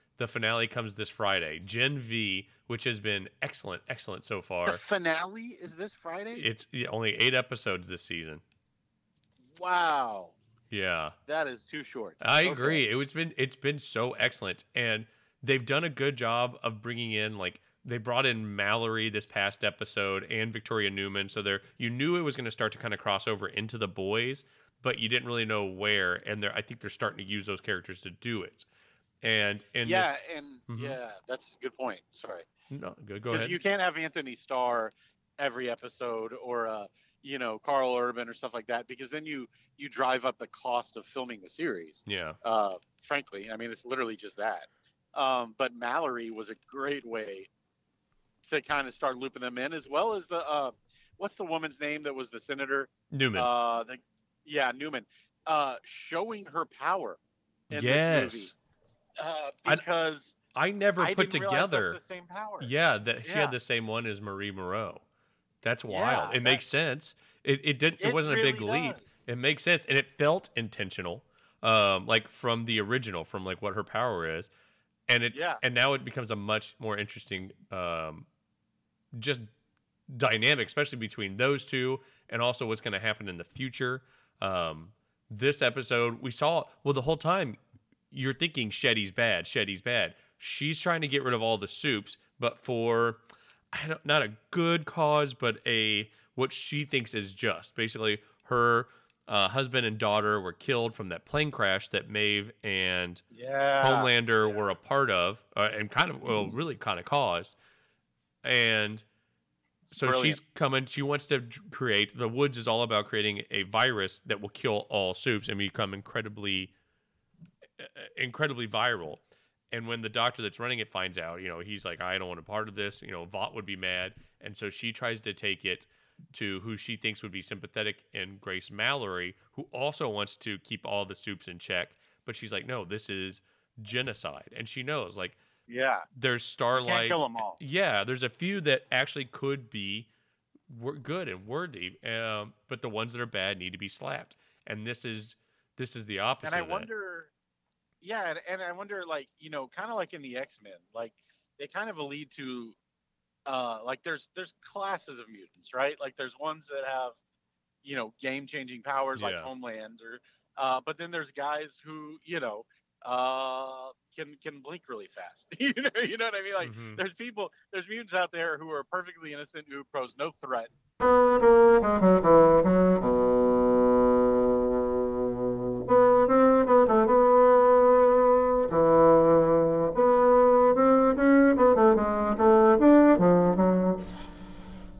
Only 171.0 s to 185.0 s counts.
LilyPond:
\new Staff \with { instrumentName = "bassoon" } { \time 4/4 \tempo 4 = 148 b4 ais4 gis8 fis8 e4 | fis4 b,2.~ | b,1 | b4 c'4 b8 a8 b4~ |
b2. e4~ | e2 b2 | c'4 cis'4 b8 a8 gis4 | a4 d'4 f4 fis4 | }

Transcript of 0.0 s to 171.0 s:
the finale comes this Friday. Gen V, which has been excellent, excellent so The far. finale is this Friday. It's yeah, only eight episodes this season. wow, Yeah. that is too short. I Okay. agree. It was been it's been so excellent, and they've done a good job of bringing in like they brought in Mallory this past episode and Victoria Newman, so there you knew it was going to start to kind of cross over into the boys, but you didn't really know where. And I think they're starting to use those characters to do it. And and Yeah, this, and Mhm. yeah, that's a good point. Sorry. no, go, go ahead. you can't have Anthony Starr every episode or uh, you know Karl Urban or stuff like that because then you you drive up the cost of filming the series. yeah, Uh, frankly, I mean it's literally just that. Um, but Mallory was a great way to kind of start looping them in, as well as the uh, what's the woman's name that was the senator? Newman. Uh, the, yeah, Newman. Uh, showing her power in yes, this movie uh, because I never I put together. the same power. Yeah, that she Yeah. had the same one as Marie Moreau. That's Yeah, wild. it that- makes sense. It it didn't. It, It wasn't a big really leap. It makes sense, and it felt intentional, um, like from the original, from like what her power is, and it. Yeah. And now it becomes a much more interesting, um, just dynamic, especially between those two, and also what's going to happen in the future. Um, this episode, we saw well the whole time. You're thinking Shetty's bad. Shetty's bad. She's trying to get rid of all the soups, but for I don't, not a good cause, but a what she thinks is just. Basically, her uh, husband and daughter were killed from that plane crash that Maeve and Yeah. Homelander were a part of, uh, and kind of well, really kind of caused. And so Brilliant. she's coming. She wants to create. The Woods is all about creating a virus that will kill all soups and become incredibly, incredibly viral. And when the doctor that's running it finds out, you know, he's like, I don't want a part of this. You know, Vought would be mad, and so she tries to take it to who she thinks would be sympathetic and Grace Mallory, who also wants to keep all the soups in check. But she's like, no, this is genocide, and she knows like Yeah. there's Starlight. kill 'em all. Yeah, there's a few that actually could be good and worthy, um, but the ones that are bad need to be slapped. And this is this is the opposite. And I wonder, yeah, and, and I wonder, like, you know, kind of like in the X Men, like they kind of lead to, uh, like there's there's classes of mutants, right? Like there's ones that have, you know, game changing powers like Homeland, or, uh, but then there's guys who, you know, uh, can can blink really fast. you know, you know what I mean? Like Mhm. there's people, there's mutants out there who are perfectly innocent, who pose no threat,